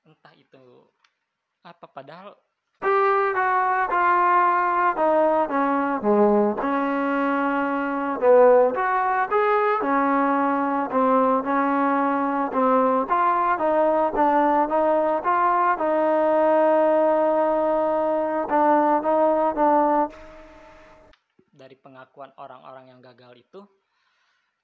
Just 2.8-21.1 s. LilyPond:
\new Staff \with { instrumentName = "trombone" } { \time 4/4 \tempo 4 = 111 g'4 fis'4 f'2 | dis'4 cis'4 gis4 cis'4~ | cis'2 b4 fis'4 | gis'4 cis'2 c'4 |
cis'2 c'4 f'4 | dis'4 d'4 dis'4 f'4 | dis'1~ | dis'4 d'4 dis'4 d'4 | }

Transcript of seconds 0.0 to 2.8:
Entah itu apa padahal